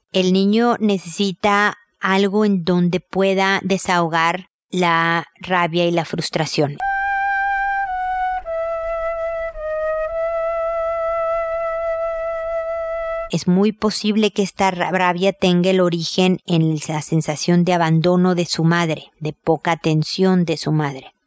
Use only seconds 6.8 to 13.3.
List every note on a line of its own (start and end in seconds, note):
6.80 7.85 G5
7.85 8.39 F#5
8.44 9.52 E5
9.53 10.07 D#5
10.07 13.30 E5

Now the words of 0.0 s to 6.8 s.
El niño necesita algo en donde pueda desahogar la rabia y la frustración.